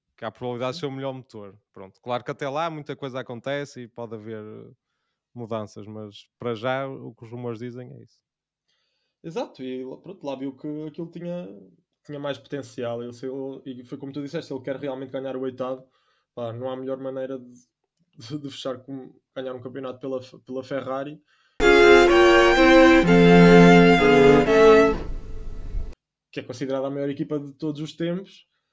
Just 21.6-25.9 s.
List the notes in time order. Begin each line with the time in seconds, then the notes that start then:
21.60 C#4 F4 G#4 F5
21.83 C4
22.07 A#3 C#5 G5
22.56 C4 E4 C5
23.02 F3 C4 A4 F5
23.98 D3 B3 G#4
24.45 A3 C#4 A4 E5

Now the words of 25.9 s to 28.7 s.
que é considerada a maior equipa de todos os tempos